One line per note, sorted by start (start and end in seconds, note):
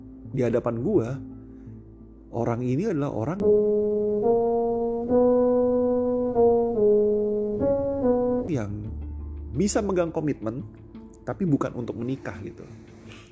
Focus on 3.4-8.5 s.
3.40 4.22 G#3
4.22 5.06 A#3
5.09 6.34 B3
6.34 6.74 A#3
6.74 7.59 G#3
7.59 8.02 C#4
8.02 8.44 B3